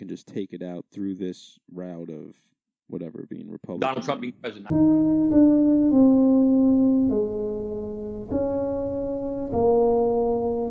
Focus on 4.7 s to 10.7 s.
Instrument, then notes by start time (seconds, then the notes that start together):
tuba
4.70 D#4
5.31 D4
5.91 C4
7.09 G#3
8.31 C#4
9.52 A#3